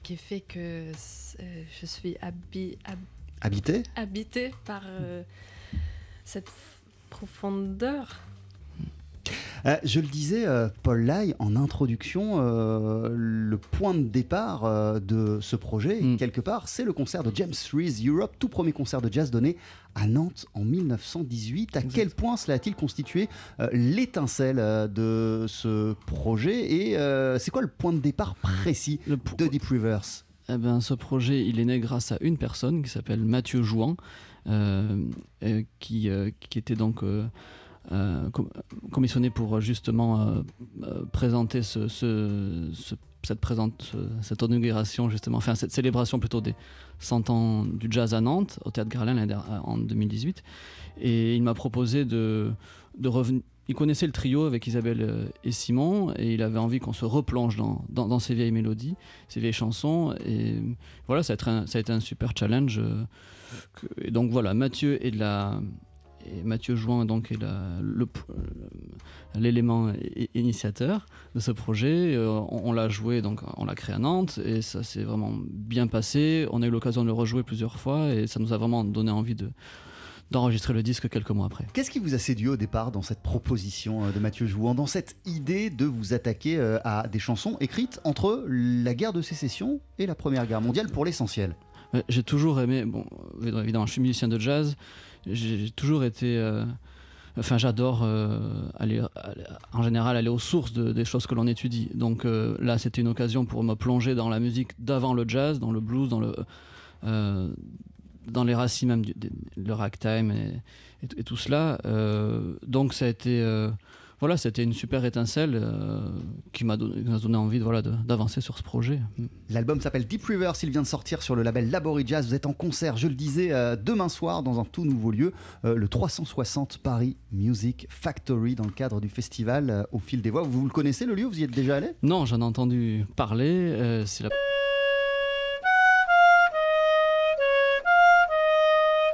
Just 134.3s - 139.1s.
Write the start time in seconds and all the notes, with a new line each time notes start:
134.30 C#5
135.62 F#5
136.06 F5
136.51 D#5
137.37 C#5
137.84 F5
138.27 D#5